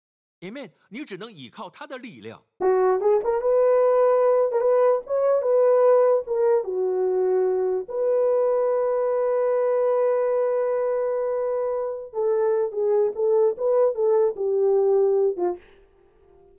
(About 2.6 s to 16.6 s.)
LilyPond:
\new Staff \with { instrumentName = "horn" } { \time 4/4 \tempo 4 = 148 fis'4 gis'8 ais'8 b'2~ | b'8. ais'16 b'4 cis''4 b'4~ | b'4 ais'4 fis'2~ | fis'4 b'2.~ |
b'1~ | b'2.~ b'8 a'8~ | a'4 gis'4 a'4 b'4 | a'4 g'2~ g'8 f'8 | }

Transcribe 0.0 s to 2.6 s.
Amen，你只能依靠他的力量。